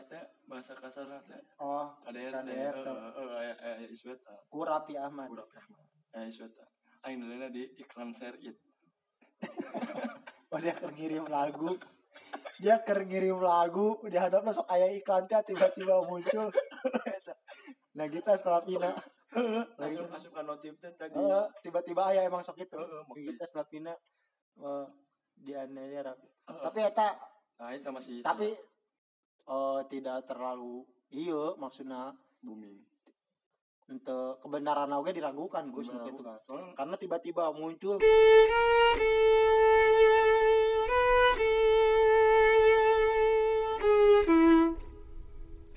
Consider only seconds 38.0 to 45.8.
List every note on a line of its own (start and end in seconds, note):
38.00 38.48 A4
38.48 38.96 A#4
38.98 40.88 A4
40.88 41.36 B4
41.37 43.79 A4
43.81 44.27 G#4
44.27 44.75 E4